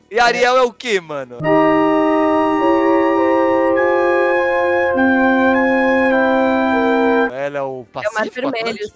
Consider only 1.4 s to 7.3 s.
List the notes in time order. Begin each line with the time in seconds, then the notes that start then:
1.40 D#4 G4 D#5 A#5
2.58 E4 C#5
3.16 C5
3.75 F4 G#5
4.36 F4
4.94 C4 G5
5.54 G#5
6.11 E4 G5
6.72 A#4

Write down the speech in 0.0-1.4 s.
E Ariel é o que, mano?